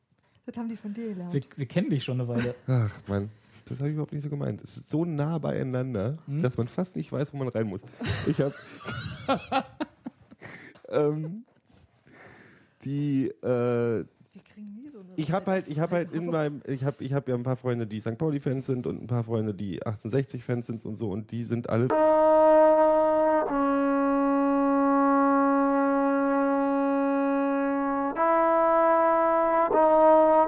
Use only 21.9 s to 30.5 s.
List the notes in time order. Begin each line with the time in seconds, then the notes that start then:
21.90 D#4
23.49 C#4
28.15 E4
29.72 D#4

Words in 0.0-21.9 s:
Das haben die von dir gelernt. Wir, wir kennen dich schon eine Weile. Ach man, das habe ich überhaupt nicht so gemeint. Es ist so nah beieinander, dass man fast nicht weiß, wo man rein muss. Ich habe ähm, die äh, Wir kriegen nie so eine ich habe halt, ich habe halt in meinem, ich habe, ich habe ja ein paar Freunde, die St. Pauli-Fans sind und ein paar Freunde, die 1860-Fans sind und so und die sind alle